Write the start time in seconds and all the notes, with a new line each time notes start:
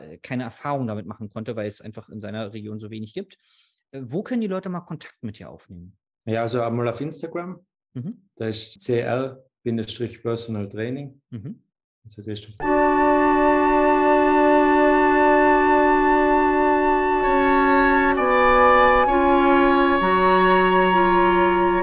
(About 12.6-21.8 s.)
12.60 D4 F#4 D5 A5
17.22 C#4 C#5
18.15 B3 D5 G#5
19.06 C#4 F4 C#5
20.00 F#3 F#4 A#5
20.92 F4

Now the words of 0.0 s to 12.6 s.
äh, keine Erfahrung damit machen konnte, weil es einfach in seiner Region so wenig gibt wo können die Leute mal Kontakt mit dir aufnehmen? Ja, also einmal auf Instagram. Mhm. Da ist CL-Personal Training. Mhm. Also Christoph